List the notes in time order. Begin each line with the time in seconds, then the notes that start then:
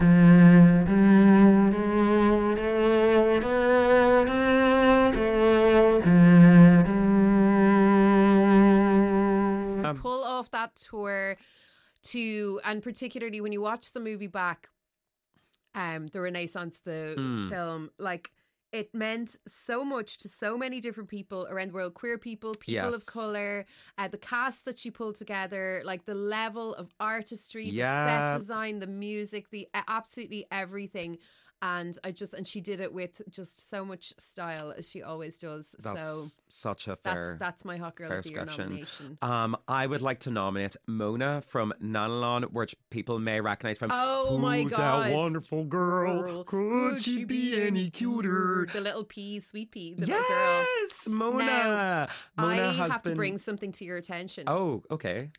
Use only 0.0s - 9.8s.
0.00 F3
0.86 G3
1.71 G#3
2.56 A3
3.42 B3
4.27 C4
5.14 A3
6.04 F3
6.84 G3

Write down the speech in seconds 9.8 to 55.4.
to pull off that tour to, and particularly when you watch the movie back, um, the Renaissance, the Hmm. film, like it meant so much to so many different people around the world, queer people, people of color, uh, the cast that she pulled together, like the level of artistry, Yeah. the set design, the music, the uh, absolutely everything. And I just and she did it with just so much style as she always does. That's so such a that's fair. that's my hot girl fair of the nomination. Um, I would like to nominate Mona from Nanalan, which people may recognize from. Oh my Who's God. a wonderful girl? Girl, Could she be any cuter? The little pea, sweet pea, the little girl. Yes, Mona. Now, Mona I have been. to bring something to your attention. Oh, okay.